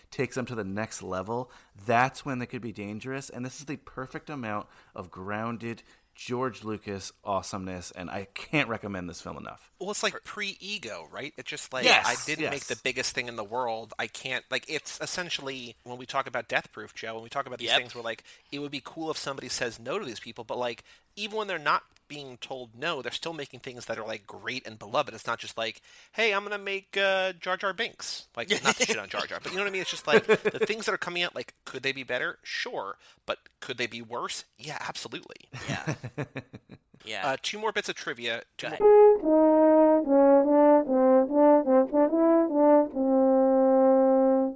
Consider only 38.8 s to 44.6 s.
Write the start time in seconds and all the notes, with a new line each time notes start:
38.80 G#4
39.22 D#4
40.04 C#4
40.44 D4
40.86 C4
41.28 D4
41.64 C4
41.91 D4
42.08 E4
42.49 D4
42.93 C4